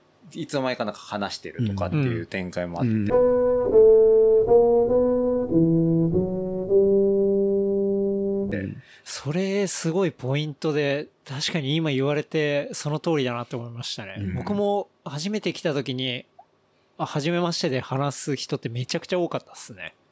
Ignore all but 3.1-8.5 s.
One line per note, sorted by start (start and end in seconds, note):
3.10 3.69 B3
3.71 4.46 A3
4.47 4.88 A#3
4.88 5.48 B3
5.51 6.11 E3
6.12 6.68 F#3
6.68 8.48 G3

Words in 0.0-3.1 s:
いつの間にかなんか話してるとかっていう展開もあって、う